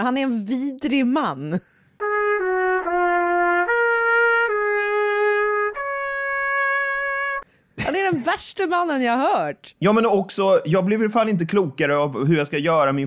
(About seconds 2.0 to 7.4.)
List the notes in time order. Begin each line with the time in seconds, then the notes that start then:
2.00 G#4
2.39 F#4
2.84 F4
3.67 A#4
4.48 G#4
5.75 C#5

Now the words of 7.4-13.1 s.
Han är den värsta mannen jag har hört. Ja, men också, jag i alla fall inte klokare av hur jag ska göra min